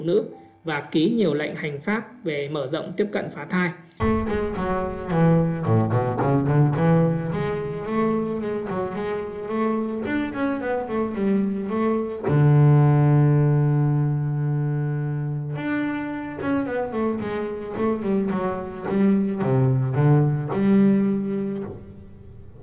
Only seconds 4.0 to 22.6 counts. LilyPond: \new Staff \with { instrumentName = "double bass" } { \time 4/4 \tempo 4 = 109 a8 gis8 fis4 e4 a,8 b,8 | cis8 d8 e4 gis4 a4 | gis8 fis8 gis4 a4 d'8 cis'8 | b8 a8 g4 a4 d4~ |
d1~ | d4 d'4. cis'8 b8 a8 | gis4 a8 g8 fis4 g4 | c4 d4 g2 | }